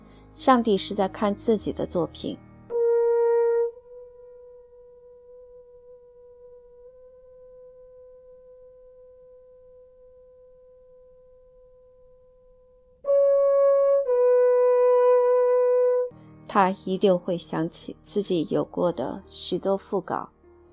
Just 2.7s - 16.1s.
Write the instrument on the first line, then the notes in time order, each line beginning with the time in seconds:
horn
2.70 A#4
3.73 B4
13.04 C#5
14.06 B4